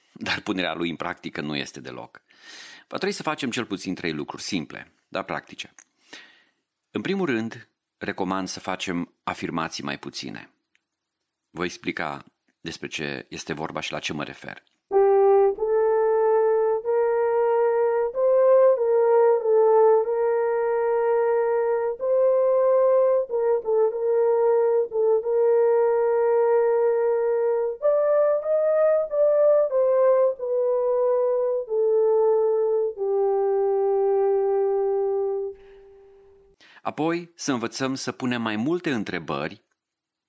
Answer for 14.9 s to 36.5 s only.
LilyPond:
\new Staff \with { instrumentName = "horn" } { \time 4/4 \tempo 4 = 93 g'4 a'2 ais'4~ | ais'4 c''4 ais'4 a'4 | ais'2. c''4~ | c''4 ais'8 a'8 ais'4. a'8 |
ais'1 | d''4 dis''4 d''4 c''4 | b'2 a'2 | g'1 | }